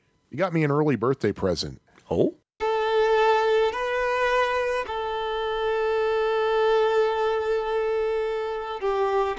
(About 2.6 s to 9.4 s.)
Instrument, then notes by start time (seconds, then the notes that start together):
violin
2.60 A4
3.72 B4
4.86 A4
8.80 G4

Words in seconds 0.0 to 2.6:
He got me an early birthday present. Oh,